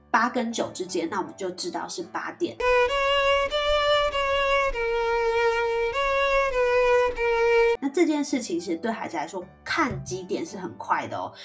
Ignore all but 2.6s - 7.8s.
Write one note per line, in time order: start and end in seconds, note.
2.60 2.88 B4
2.88 3.48 C#5
3.50 4.11 D5
4.11 4.72 C#5
4.72 5.92 A#4
5.92 6.51 C#5
6.51 7.11 B4
7.16 7.75 A#4